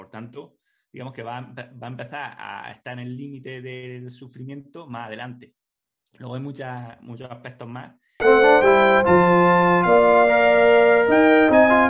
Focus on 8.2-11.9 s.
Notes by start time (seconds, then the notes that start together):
8.20 A3 C4 C5 F#5
8.42 D4
8.61 G3 E4 G5
9.04 F3 F4 A5
9.83 A#3 D5 F5
10.28 A#4
11.06 D#4 D#5 G5
11.49 C4 D#4 G#5
11.69 F4